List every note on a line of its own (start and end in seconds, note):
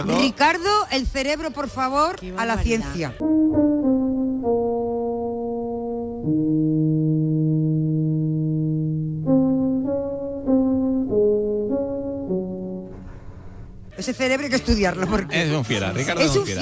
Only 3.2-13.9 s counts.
3.20 3.50 D#4
3.53 3.82 D4
3.82 4.42 C4
4.42 6.23 A#3
6.23 9.26 D#3
9.26 9.84 C4
9.84 10.45 C#4
10.46 11.07 C4
11.09 11.69 G#3
11.69 12.27 C#4
12.27 12.88 F#3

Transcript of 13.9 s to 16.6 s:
Ese cerebro hay que estudiarlo porque Es un fiera, Ricardo es un fiera.